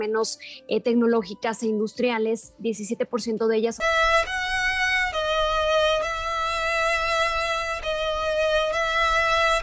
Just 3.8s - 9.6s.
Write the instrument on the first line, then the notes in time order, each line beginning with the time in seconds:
violin
3.80 E5
4.26 F#5
5.12 D#5
6.02 E5
7.83 D#5
8.72 E5